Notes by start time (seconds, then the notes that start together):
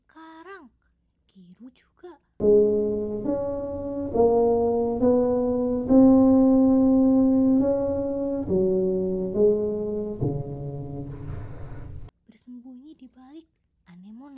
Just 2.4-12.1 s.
2.40 G#3
3.24 C#4
4.13 A#3
5.00 B3
5.88 C4
7.59 C#4
8.48 F#3
9.33 G#3
10.21 C#3